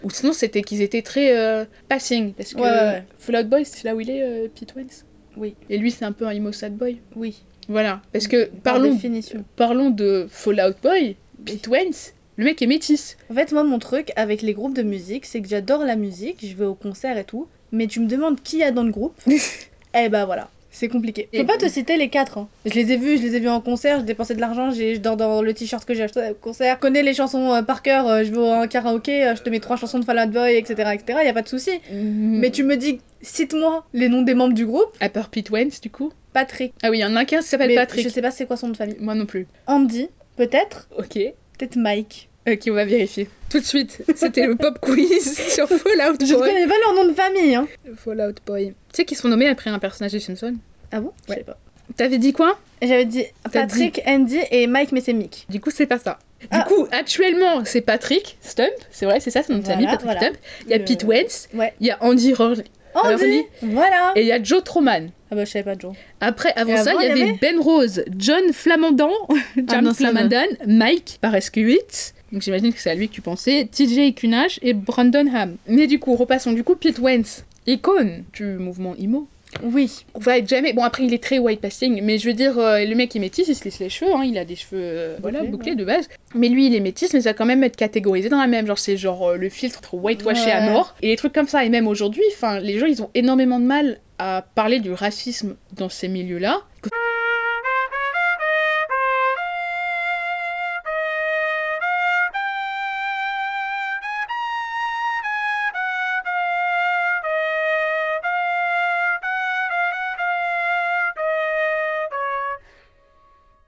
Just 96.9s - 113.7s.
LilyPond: \new Staff \with { instrumentName = "trumpet" } { \time 4/4 \tempo 4 = 122 ais'4. c''8 cis''8 f''8 dis''4 | c''4 f''2. | dis''2 f''4 g''4~ | g''2~ g''8 gis''8 ais''4~ |
ais''4 gis''4 fis''4 f''4~ | f''4 dis''2 f''4~ | f''4 fis''4 f''8 fis''8 f''4~ | f''4 dis''2 cis''4 | }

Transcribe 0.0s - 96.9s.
Ou sinon, c'était qu'ils étaient très euh, passing, parce que Ouais, ouais, ouais. Fallout Boy, c'est là où il est, euh, Pete Wentz. Oui. Et lui, c'est un peu un emo sad boy. Oui. Voilà, parce que Par parlons, définition. parlons de Fallout Boy, Pete Wentz, le mec est métis. En fait, moi, mon truc avec les groupes de musique, c'est que j'adore la musique, je vais au concert et tout, mais tu me demandes qui y a dans le groupe, eh bah voilà. C'est compliqué. Je peux pas te citer les quatre. hein. Je les ai vus, je les ai vus en concert, j'ai dépensé de l'argent, j'ai- je dors dans le t-shirt que j'ai acheté au concert. Je connais les chansons euh, par cœur, euh, je vais au karaoké, euh, je te mets trois chansons de Fall Out Boy, etc. etc. Y a pas de souci. Mais Mais tu me dis, cite-moi les noms des membres du groupe. À part Pete Wentz, du coup Patrick. Ah oui, il y en a qu'un qui s'appelle Mais Patrick. Je sais pas c'est quoi son nom de famille. Moi non plus. Andy, peut-être. Ok. Peut-être Mike. Ok, on va vérifier. Tout de suite. C'était le pop quiz sur Fallout Je ne Boy. connais pas leur nom de famille. Hein. Fallout Boy. Tu sais qu'ils sont nommés après un personnage des Simpsons Ah bon? Je Ouais. sais pas. T'avais dit quoi? J'avais dit Patrick, Andy et Mike, mais c'est Mick. Du coup, c'est pas ça. Du Ah. coup, actuellement, c'est Patrick Stump. C'est vrai, c'est ça son nom de famille, Patrick voilà. Stump. Il y a Le- Pete Wentz. Ouais. Il y a Andy Hurley. Andy. Voilà Et il y a Joe Troman. Ah bah je savais pas Joe. Après, avant ça, il y avait Ben Rose, John Flamandan, John Ah Flamandan, Mike Parescuit. Donc j'imagine que c'est à lui que tu pensais. TJ Kunash et Brandon Ham. Mais du coup, repassons. Du coup, Pete Wentz, icône du mouvement emo. Oui. On va être jamais. Bon, après, il est très white passing, mais je veux dire, euh, le mec est métis, il se laisse les cheveux, hein, il a des cheveux euh, voilà, Bouclés, de base. Mais lui, il est métis, mais ça va quand même être catégorisé dans la même. Genre, c'est genre euh, le filtre whitewashé à Ouais. mort. Et les trucs comme ça. Et même aujourd'hui, les gens, ils ont énormément de mal à parler du racisme dans ces milieux-là, que